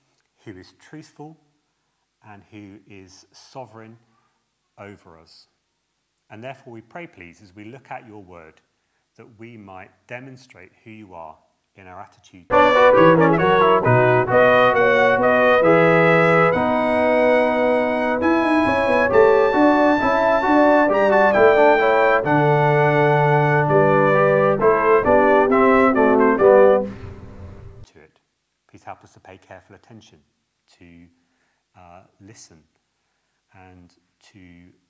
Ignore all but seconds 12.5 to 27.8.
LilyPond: <<
  \new Staff \with { instrumentName = "trumpet" } { \time 4/4 \tempo 4 = 134 d''4 cis''8 d''16 e''16 cis''4 b'4 | dis''4 fis''4 dis''4 e''4~ | e''4 fis''2.~ | fis''8. gis''2 a''4~ a''16~ |
a''2~ a''8. ais''8 a''8 g''16~ | g''4.~ g''16 fis''2~ fis''16~ | fis''4 d''2 c''4 | d''4 e''4 d''8 c''8 d''4 | }
  \new Staff \with { instrumentName = "horn" } { \time 4/4 cis''8 b'4 ais'16 gis'16 ais'4 fis'4 | b'4 cis''4 b'2~ | b'1~ | b'4.~ b'16 cis''2 d''16~ |
d''8. e''4 d''2~ d''16~ | d''8. cis''4 a'2~ a'16~ | a'4 b'2 a'4 | g'2 fis'4 g'4 | }
  \new Staff \with { instrumentName = "trombone" } { \time 4/4 d'8 fis'8 g'8 cis'8 fis'8 e'8 dis'4 | fis'2. gis'4~ | gis'4 dis'2.~ | dis'8. e'2 g'4 fis'16~ |
fis'8. e'4 fis'4 g'8 fis'8 e'16~ | e'16 d'8 e'4 d'2~ d'16~ | d'2 g'4 e'4 | d'4 c'4 a4 b4 | }
  \new Staff \with { instrumentName = "tuba" } { \time 4/4 b4 e4 fis4 b,4 | b4 ais4 b4 e4~ | e4 b2.~ | b8. e'8 dis'8 cis'8 b8 a4 d'16~ |
d'8. cis'4 d'4 g4 a16~ | a4.~ a16 d2~ d16~ | d4 g2 a4 | b4 c'2 g4 | }
>>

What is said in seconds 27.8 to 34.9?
to it. Please help us to pay careful attention, to uh, listen, and to